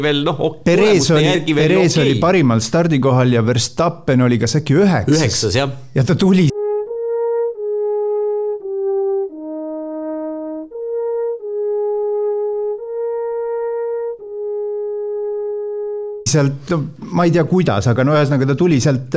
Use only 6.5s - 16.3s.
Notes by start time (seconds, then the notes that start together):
6.50 G#4
6.86 A#4
7.54 G#4
8.60 G4
9.29 D#4
10.71 A#4
11.39 G#4
12.78 A#4
14.19 G#4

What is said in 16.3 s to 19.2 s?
sealt, ma ei tea, kuidas, aga no ühesõnaga ta tuli sealt